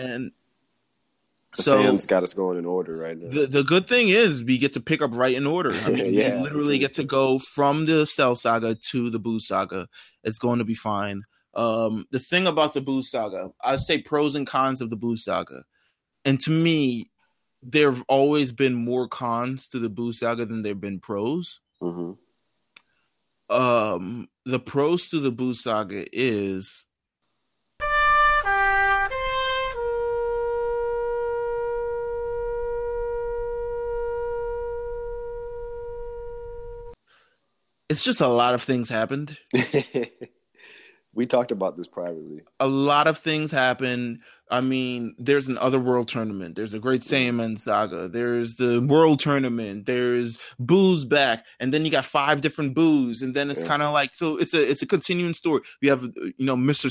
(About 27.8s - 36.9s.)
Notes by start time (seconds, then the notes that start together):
27.80 D5
28.43 G4
29.10 C5
29.74 A#4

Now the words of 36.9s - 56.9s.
it's just a lot of things happened. we talked about this privately. a lot of things happen. I mean, there's an otherworld tournament. There's a Great Saiyaman saga. There's the world tournament. There's Buu's back, and then you got five different Buus, and then it's Yeah. kind of like so. It's a it's a continuing story. You have you know Mr.